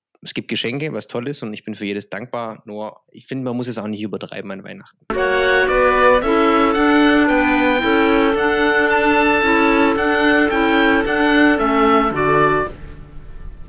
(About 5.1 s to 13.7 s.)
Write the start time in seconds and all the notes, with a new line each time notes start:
5.10 A#3 F#4 C#5
5.16 F#5
5.67 B3 B4 D5
6.21 C#4 E4 A4 E5
6.73 D4 F#5
7.27 B3 B4 G5
7.78 C#4 E4 A4
8.34 D4 F#5
8.89 A5
9.42 C#4 E4
9.95 D4 F#5
10.49 C#4 E4 G5
11.04 D4 F#5
11.56 A3 C#4 E5
12.11 D3 F#4 D5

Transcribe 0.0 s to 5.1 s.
es gibt Geschenke, was toll ist und ich bin für jedes dankbar. Nur ich finde, man muss es auch nicht übertreiben an Weihnachten.